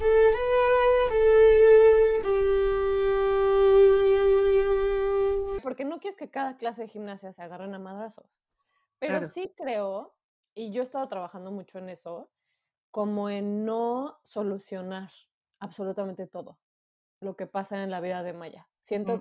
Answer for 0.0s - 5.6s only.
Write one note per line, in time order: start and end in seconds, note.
0.00 0.34 A4
0.34 1.09 B4
1.09 2.22 A4
2.23 5.58 G4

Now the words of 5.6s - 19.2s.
Porque no quieres que cada clase de gimnasia se agarren a madrazos. Pero sí creo, y yo he estado trabajando mucho en eso, como en no solucionar absolutamente todo lo que pasa en la vida de Maya. Siento mm.